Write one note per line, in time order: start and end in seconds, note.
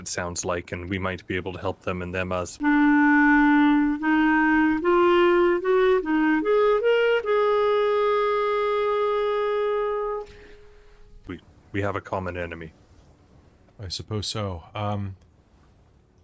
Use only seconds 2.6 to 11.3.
2.60 3.99 D4
3.99 4.79 D#4
4.81 5.60 F4
5.60 6.00 F#4
6.01 6.41 D#4
6.42 6.80 G#4
6.80 7.21 A#4
7.23 10.25 G#4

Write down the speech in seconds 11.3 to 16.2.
We we have a common enemy. I suppose so. Um,